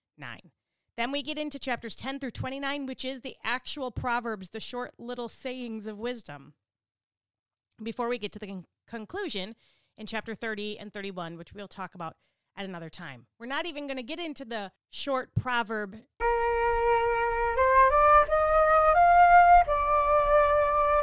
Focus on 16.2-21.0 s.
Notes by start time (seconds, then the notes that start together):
16.20 A#4
17.56 C5
17.90 D5
18.28 D#5
18.94 F5
19.66 D5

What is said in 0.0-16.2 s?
9. Then we get into chapters 10 through 29, which is the actual Proverbs, the short little sayings of wisdom. Before we get to the con- conclusion in chapter 30 and 31, which we'll talk about at another time. We're not even going to get into the short proverb